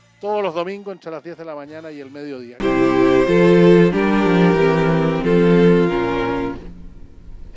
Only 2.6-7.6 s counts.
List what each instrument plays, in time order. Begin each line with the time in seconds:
2.60 cello C3, viola E4, violin G4 C5
3.26 cello F3, viola F4, violin A4
3.91 cello G3, viola D4, violin G4 A#4
4.25 cello F3
4.53 cello E3, viola C4
5.23 cello F3, violin F4 A4
5.88 cello A#2, viola C#4, violin A#4